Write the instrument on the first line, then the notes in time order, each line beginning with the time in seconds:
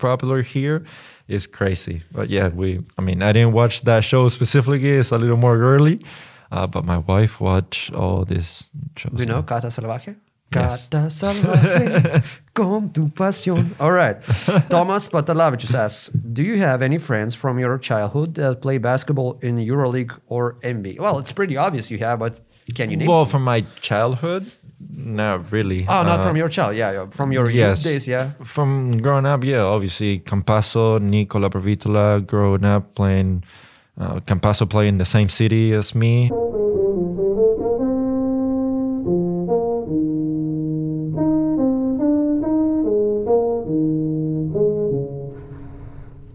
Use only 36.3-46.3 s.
tuba
36.30 A#3
36.52 G#3
36.74 G3
36.95 F3
37.16 G3
37.35 A3
37.59 A#3
37.78 C4
39.05 F3
39.47 A#3
39.86 D#3
41.16 D#4
41.57 C4
41.99 D4
42.42 D#4
42.84 G#3
43.26 A#3
43.65 D#3
44.53 G#3
44.90 C#3